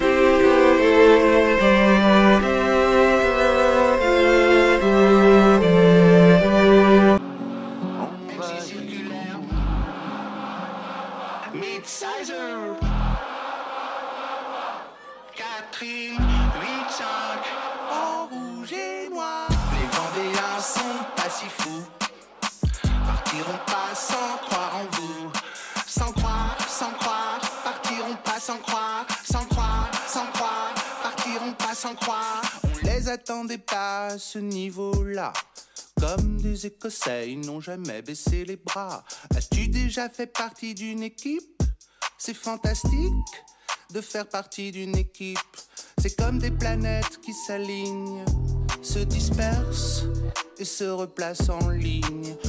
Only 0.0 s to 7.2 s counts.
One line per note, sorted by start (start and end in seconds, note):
0.00 0.38 C4
0.00 1.59 E4
0.00 0.80 G4
0.00 1.58 C5
0.42 0.77 B3
0.77 1.57 A3
0.77 1.19 A4
1.19 1.99 C5
1.60 2.40 G3
1.60 4.00 G4
1.60 2.40 D5
2.02 2.42 B4
2.41 3.21 C4
2.41 6.41 C5
2.41 4.00 E5
3.22 3.98 B3
3.98 4.78 A3
3.98 4.81 F4
3.98 4.80 F5
4.80 5.61 G3
4.80 5.57 G4
4.80 5.60 E5
5.57 6.41 F3
5.57 6.37 A4
5.57 7.18 D5
6.40 7.18 G3
6.40 7.18 G4
6.40 7.18 B4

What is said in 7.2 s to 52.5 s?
On va circulaire. Mid-sizer. Catherine, 8-5. En rouge et noir. Les Vendéens sont pas si fous. Partiront pas sans Sans croire, sans croire. Partiront pas sans croire, croire, sans sans croire. On les attendait pas à ce niveau-là. Comme des Écossais, ils n'ont jamais baissé les bras. As-tu déjà fait partie d'une équipe? C'est fantastique de faire partie d'une équipe. C'est comme des planètes qui s'alignent, se dispersent et se replacent en ligne.